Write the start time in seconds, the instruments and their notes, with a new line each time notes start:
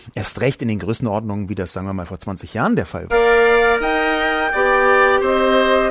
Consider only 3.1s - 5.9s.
3.10 bassoon A#3, clarinet A#4, oboe D5, flute F5
3.80 bassoon D#4, oboe D#5, flute G5
4.52 bassoon B3, clarinet G4, oboe D5
5.20 bassoon C4, oboe C5, flute D#5